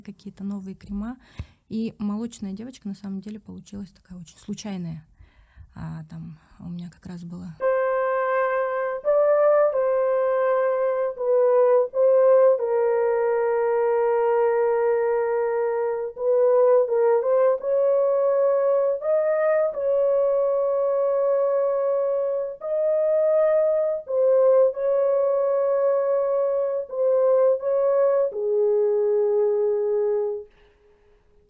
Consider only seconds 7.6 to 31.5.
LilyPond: \new Staff \with { instrumentName = "horn" } { \time 4/4 \tempo 4 = 84 c''2 d''4 c''4~ | c''4 b'4 c''4 ais'4~ | ais'1 | b'4 ais'8 c''8 cis''2 |
dis''4 cis''2.~ | cis''4 dis''2 c''4 | cis''2. c''4 | cis''4 gis'2. | }